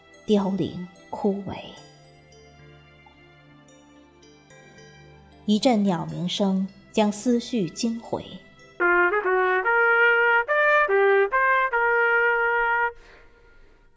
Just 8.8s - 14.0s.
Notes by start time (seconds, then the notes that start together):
8.80 F4
9.11 G#4
9.24 F#4
9.64 A#4
10.48 D5
10.88 G4
11.31 C5
11.72 A#4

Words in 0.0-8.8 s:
凋零枯萎。一阵鸟鸣声将思绪惊回，